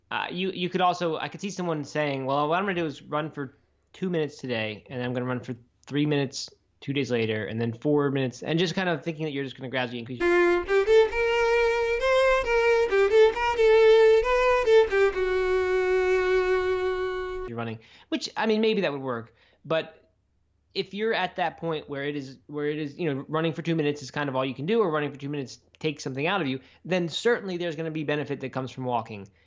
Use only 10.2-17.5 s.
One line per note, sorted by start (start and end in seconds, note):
10.20 10.64 F4
10.67 10.86 G4
10.86 11.09 A4
11.11 11.99 A#4
11.99 12.44 C5
12.44 12.88 A#4
12.89 13.10 G4
13.10 13.32 A4
13.34 13.56 A#4
13.56 14.22 A4
14.22 14.65 B4
14.65 14.87 A4
14.90 15.13 G4
15.14 17.48 F#4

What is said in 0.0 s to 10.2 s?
uh, you you could also I could see someone saying, well, what I'm going to do is run for two minutes today, and I'm going to run for three minutes two days later, and then four minutes, and just kind of thinking that you're just going to gradually increase